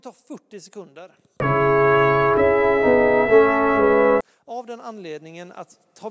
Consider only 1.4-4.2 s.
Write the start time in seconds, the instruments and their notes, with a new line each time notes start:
1.40 tuba C#3, trombone E4, horn G#4, trumpet C#5
2.36 tuba C#4, trumpet E5
2.81 tuba B3, trombone D#4
3.28 tuba A3, trombone C#4, horn A4
3.75 tuba G#3, horn B4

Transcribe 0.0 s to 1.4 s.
ta 40 sekunder.